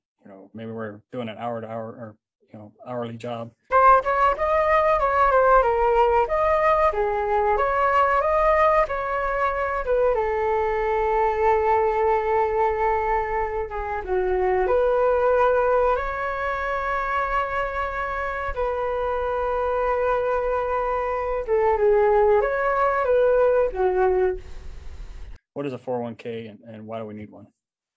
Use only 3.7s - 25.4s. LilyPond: \new Staff \with { instrumentName = "flute" } { \time 4/4 \tempo 4 = 93 c''8 cis''8 dis''4 cis''8 c''8 ais'4 | dis''4 gis'4 cis''4 dis''4 | cis''4. b'8 a'2~ | a'2.~ a'8 gis'8 |
fis'4 b'2 cis''4~ | cis''2. b'4~ | b'2.~ b'8 a'8 | gis'4 cis''4 b'4 fis'4 | }